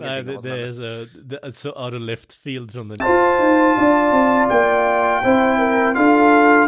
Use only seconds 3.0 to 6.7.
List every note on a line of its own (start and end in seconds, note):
3.00 5.23 F4
3.00 3.76 C5
3.00 4.46 A5
3.07 3.38 F4
3.38 3.75 D#4
3.77 4.11 D4
3.77 5.23 D5
4.11 4.48 C4
4.49 5.23 A#3
4.49 5.95 G5
5.23 5.96 C4
5.23 5.95 E4
5.23 5.58 C5
5.58 5.95 A#4
5.95 6.68 D4
5.95 6.68 F4
5.95 6.68 A4
5.95 6.68 F5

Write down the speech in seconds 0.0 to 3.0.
Nej, det, det är så, det är så out of left field från den